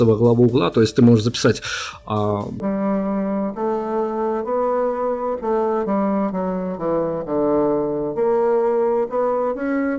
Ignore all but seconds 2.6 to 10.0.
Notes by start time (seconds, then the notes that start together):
2.60 G3
3.54 A3
4.44 B3
5.41 A3
5.85 G3
6.31 F#3
6.77 E3
7.25 D3
8.15 A#3
9.09 B3
9.54 C#4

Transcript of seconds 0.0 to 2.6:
во главу угла, то есть ты можешь записать а,